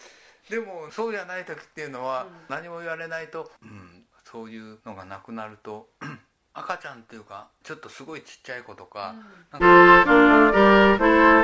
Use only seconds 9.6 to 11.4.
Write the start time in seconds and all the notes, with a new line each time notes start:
9.60 F3 F4 A4 C5
10.04 A#3 D4 F4 D5
10.28 A3
10.52 G3 G4 A#4
10.98 A3 E4 A4 C5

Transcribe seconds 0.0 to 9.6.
て、でもそうじゃない時っていうのは、うん。何も言われないと、うん、そういうのがなくなると赤ちゃんっていうかちょっとすごいちっちゃい子とか、うん。